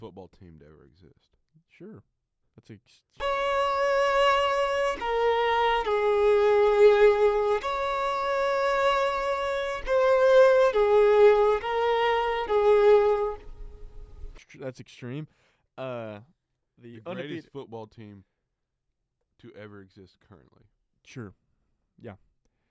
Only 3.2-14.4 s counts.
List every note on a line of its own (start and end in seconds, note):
3.20 4.96 C#5
5.00 5.84 A#4
5.84 7.61 G#4
7.61 9.82 C#5
9.86 10.72 C5
10.72 11.60 G#4
11.61 12.47 A#4
12.47 13.35 G#4